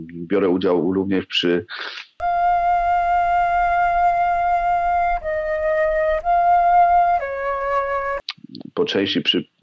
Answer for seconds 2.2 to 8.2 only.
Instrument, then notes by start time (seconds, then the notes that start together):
flute
2.20 F5
5.21 D#5
6.22 F5
7.20 C#5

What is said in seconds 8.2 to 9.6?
po części przy